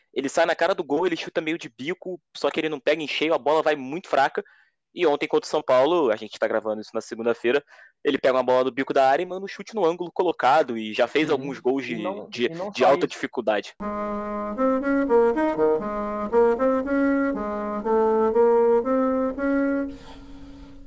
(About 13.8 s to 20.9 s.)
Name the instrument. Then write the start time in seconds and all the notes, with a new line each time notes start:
bassoon
13.80 G#3
14.55 C4
14.80 C#4
15.08 A#3
15.34 D#4
15.56 D#3
15.79 G#3
16.31 A#3
16.58 C4
16.84 C#4
17.33 G#3
17.83 A3
18.32 A#3
18.83 C4
19.36 C#4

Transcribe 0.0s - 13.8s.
Ele sai na cara do gol, ele chuta meio de bico, só que ele não pega em cheio, a bola vai muito fraca. E ontem contra o São Paulo, a gente tá gravando isso na segunda-feira, ele pega uma bola do bico da área e manda um chute no ângulo colocado e já fez alguns gols de, não, de, de alta dificuldade.